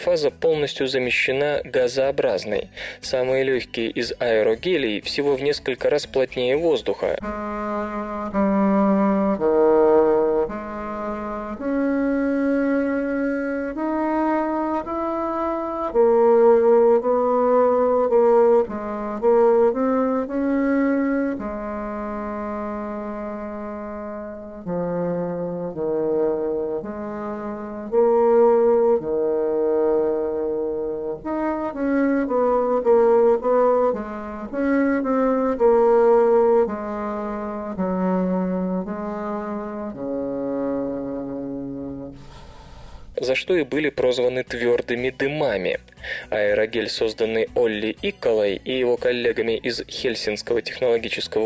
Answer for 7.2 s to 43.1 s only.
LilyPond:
\new Staff \with { instrumentName = "bassoon" } { \time 4/4 \tempo 4 = 55 gis4 g4 dis4 gis4 | cis'2 dis'4 e'4 | ais4 b4 ais8 gis8 ais8 c'8 | cis'4 gis2. |
f4 dis4 gis4 ais4 | dis2 dis'8 cis'8 b8 ais8 | b8 gis8 cis'8 c'8 ais4 gis4 | fis4 gis4 cis2 | }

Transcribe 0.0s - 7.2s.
фаза полностью замещена газообразной. Самые легкие из аэрогелей всего в несколько раз плотнее воздуха,